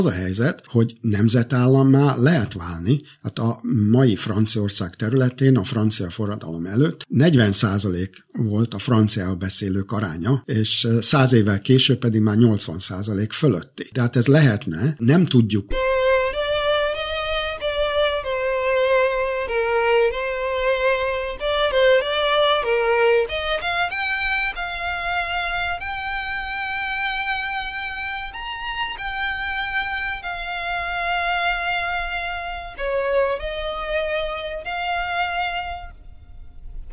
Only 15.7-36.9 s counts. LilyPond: \new Staff \with { instrumentName = "violin" } { \time 4/4 \tempo 4 = 95 c''4 d''4 dis''4 d''4 | c''2 ais'4 c''4~ | c''4 d''8 c''8 d''4 ais'4 | dis''8 f''8 g''4 f''2 |
g''1 | ais''4 g''2 f''4~ | f''2. cis''4 | dis''2 f''2 | }